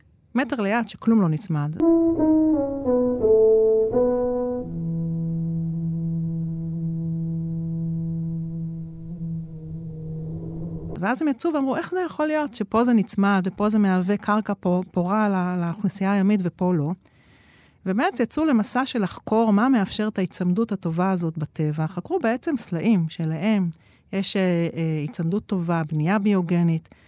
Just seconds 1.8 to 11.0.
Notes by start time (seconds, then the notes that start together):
1.80 E4
2.18 D#4
2.53 C#4
2.84 B3
3.20 A3
3.92 B3
4.61 E3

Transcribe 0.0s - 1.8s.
מטר ליד שכלום לא נצמד.